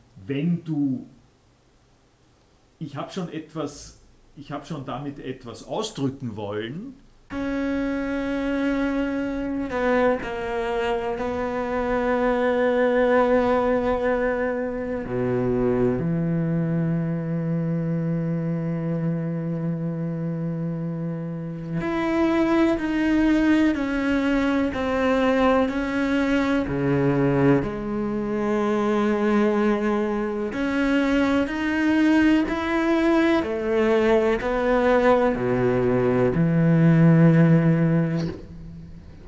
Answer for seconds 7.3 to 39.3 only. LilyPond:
\new Staff \with { instrumentName = "cello" } { \time 4/4 \tempo 4 = 62 cis'2~ cis'8 b8 ais4 | b1 | b,4 e2.~ | e2. e'4 |
dis'4 cis'4 c'4 cis'4 | cis4 gis2. | cis'4 dis'4 e'4 a4 | b4 b,4 e2 | }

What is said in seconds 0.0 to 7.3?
wenn du, ich habe schon etwas, ich habe schon damit etwas ausdrücken wollen,